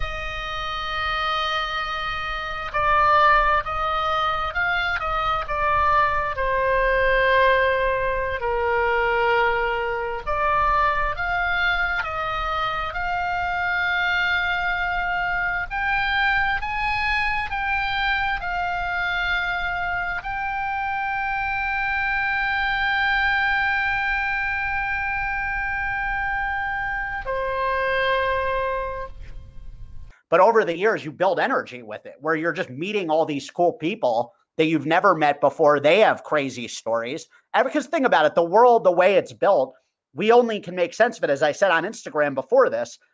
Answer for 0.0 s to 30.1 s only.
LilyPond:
\new Staff \with { instrumentName = "oboe" } { \time 4/4 \tempo 4 = 66 dis''2. d''4 | dis''4 f''8 dis''8 d''4 c''4~ | c''4~ c''16 ais'2 d''8.~ | d''16 f''4 dis''4 f''4.~ f''16~ |
f''4~ f''16 g''4 gis''4 g''8.~ | g''16 f''2 g''4.~ g''16~ | g''1~ | g''2 c''2 | }